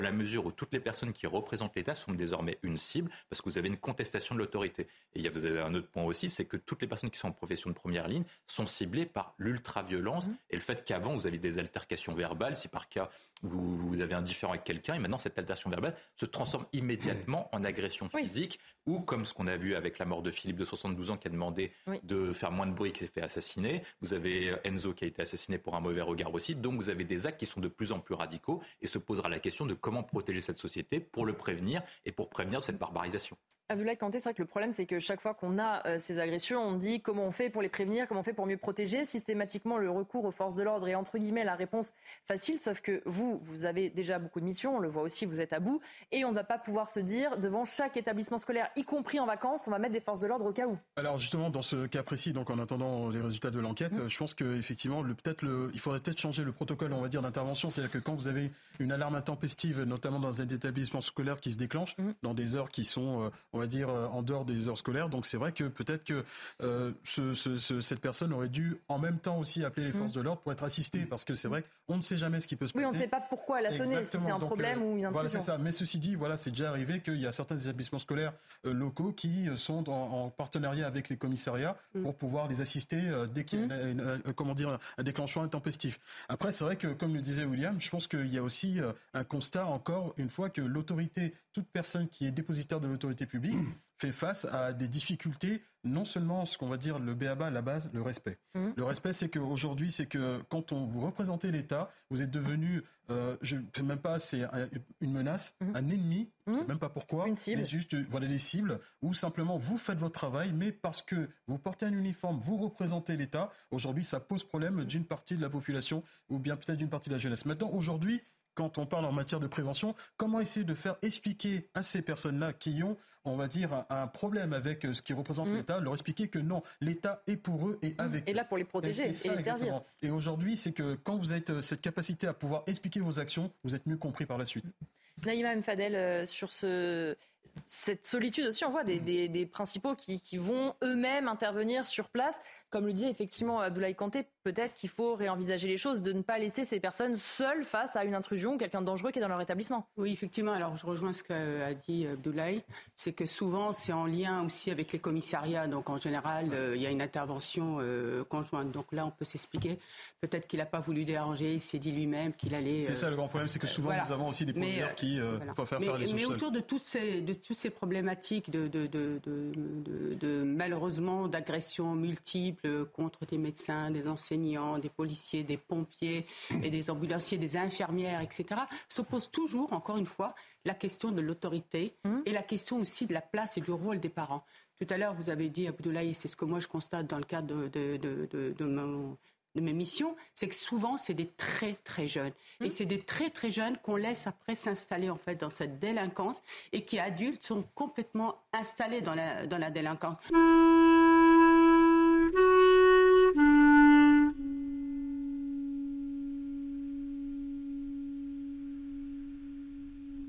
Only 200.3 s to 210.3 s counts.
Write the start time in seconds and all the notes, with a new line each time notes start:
200.30 E4
202.32 F#4
203.33 D4
204.30 C#4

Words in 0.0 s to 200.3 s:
la mesure où toutes les personnes qui représentent l'État sont désormais une cible, parce que vous avez une contestation de l'autorité. Et vous avez un autre point aussi, c'est que toutes les personnes qui sont en profession de première ligne sont ciblées par l'ultra-violence mm. et le fait qu'avant, vous aviez des altercations verbales, si par cas vous, vous avez un différent avec quelqu'un, et maintenant cette altercation verbale se transforme immédiatement en agression physique ou comme ce qu'on a vu avec la mort de Philippe de 72 ans qui a demandé de faire moins de bruit, qui s'est fait assassiner. Vous avez Enzo qui a été assassiné pour un mauvais regard aussi. Donc vous avez des actes qui sont de plus en plus radicaux et se posera la question de comment protéger cette société pour le prévenir et pour prévenir cette barbarisation. Abdoulaye Kanté, c'est vrai que le problème, c'est que chaque fois qu'on a euh, ces agressions, on dit comment on fait pour les prévenir, comment on fait pour mieux protéger. Systématiquement, le recours aux forces de l'ordre est entre guillemets la réponse facile, sauf que vous, vous avez déjà beaucoup de missions, on le voit aussi, vous êtes à bout, et on ne va pas pouvoir se dire devant chaque établissement scolaire, y compris en vacances, on va mettre des forces de l'ordre au cas où. Alors justement, dans ce cas précis, donc en attendant les résultats de l'enquête, mmh. je pense qu'effectivement, peut-être le, il faudrait peut-être changer le protocole, on va dire, d'intervention. C'est-à-dire que quand vous avez une alarme intempestive, notamment dans un établissement scolaire qui se déclenche, mmh. dans des heures qui sont, euh, on va dire, euh, en dehors des heures scolaires. Donc c'est vrai que peut-être que euh, cette personne aurait dû en même temps aussi appeler les forces mm. de l'ordre pour être assistée, parce que c'est vrai qu'on ne sait jamais ce qui peut se passer. Oui, on ne sait pas pourquoi elle a sonné, si c'est un problème euh, ou une intrusion. Voilà, c'est ça. Mais ceci dit, voilà, c'est déjà arrivé qu'il y a certains établissements scolaires locaux qui sont en, partenariat avec les commissariats mm. pour pouvoir les assister dès qu'il y a mm. comment dire, un déclenchement intempestif. Après, c'est vrai que, comme le disait William, je pense qu'il y a aussi un constat, encore une fois, que l'autorité, toute personne qui est dépositaire de l'autorité publique, fait face à des difficultés, non seulement ce qu'on va dire le BABA, la base, le respect. Mmh. Le respect, c'est qu'aujourd'hui, c'est que quand on vous représentez l'État, vous êtes devenu, euh, je ne sais même pas, c'est une menace, mmh. un ennemi, je ne sais mmh. même pas pourquoi, une cible. juste voilà des cibles, ou simplement vous faites votre travail, mais parce que vous portez un uniforme, vous représentez l'État, aujourd'hui, ça pose problème d'une partie de la population, ou bien peut-être d'une partie de la jeunesse. Maintenant, aujourd'hui, quand on parle en matière de prévention, comment essayer de faire expliquer à ces personnes-là qui ont, on va dire, un, problème avec euh, ce qui représente mm. l'État, leur expliquer que non, l'État est pour eux et mm. avec eux. Et là pour les protéger et, les servir. Et aujourd'hui, c'est que quand vous avez euh, cette capacité à pouvoir expliquer vos actions, vous êtes mieux compris par la suite. Naïma Mfadel, euh, sur ce, cette solitude aussi, on voit des, principaux qui, vont eux-mêmes intervenir sur place. Comme le disait effectivement Abdoulaye Kanté, peut-être qu'il faut réenvisager les choses, de ne pas laisser ces personnes seules face à une intrusion ou quelqu'un de dangereux qui est dans leur établissement. Oui, effectivement. Alors, je rejoins ce qu'a dit Abdoulaye. C'est que souvent, c'est en lien aussi avec les commissariats. Donc, en général, euh, il y a une intervention euh, conjointe. Donc là, on peut s'expliquer. Peut-être qu'il n'a pas voulu déranger, il s'est dit lui-même qu'il allait. C'est ça le grand problème, c'est que souvent, nous avons aussi des professeurs qui peuvent faire faire les choses Mais autour de toutes ces toutes ces problématiques de, de, de, de malheureusement d'agressions multiples contre des médecins, des enseignants, des policiers, des pompiers et des ambulanciers, des infirmières, etc., se pose toujours, encore une fois, la question de l'autorité mmh. et la question aussi de la place et du rôle des parents. Tout à l'heure, vous avez dit, Abdoulaye, c'est ce que moi je constate dans le cadre de, de, de, de mon de mes missions, c'est que souvent, c'est des très, très jeunes. Et Mmh. c'est des très, très jeunes qu'on laisse après s'installer, en fait, dans cette délinquance et qui, adultes, sont complètement installés dans la, dans la délinquance.